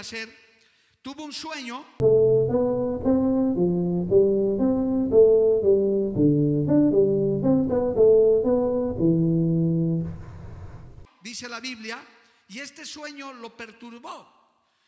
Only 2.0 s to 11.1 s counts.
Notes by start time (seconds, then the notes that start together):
2.00 A3
2.48 B3
3.04 C4
3.55 F3
4.09 G3
4.58 C4
5.11 A3
5.62 G3
6.15 D3
6.67 D4
6.91 G3
7.42 C4
7.69 B3
7.96 A3
8.43 B3
8.99 E3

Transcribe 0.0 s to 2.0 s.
hacer. Tuvo un sueño,